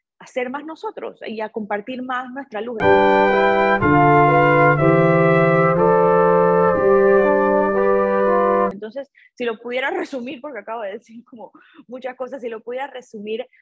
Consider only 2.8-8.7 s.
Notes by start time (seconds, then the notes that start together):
2.80 G3 D4 B4 G5
3.31 E4
3.79 D3 F4 A4 F5
4.27 B4
4.77 E3 G4 C5 E5
5.74 F3 A4 D5
6.75 G3 G4
7.23 D4
7.72 G4 B4
8.25 F4